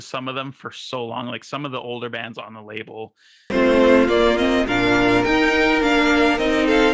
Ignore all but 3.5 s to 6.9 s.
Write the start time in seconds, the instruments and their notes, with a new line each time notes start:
3.50 cello A3, viola C4, violin F4 C5
4.07 cello A#3, viola A#3, violin D5
4.37 viola C4, violin D#5
4.66 cello A#2, viola D4, violin A#4 F5
5.24 cello D#4, viola D#4, violin G5
5.81 cello A#3, viola D4, violin F5
6.38 cello C4, viola D#4, violin D#5
6.66 violin A4 F5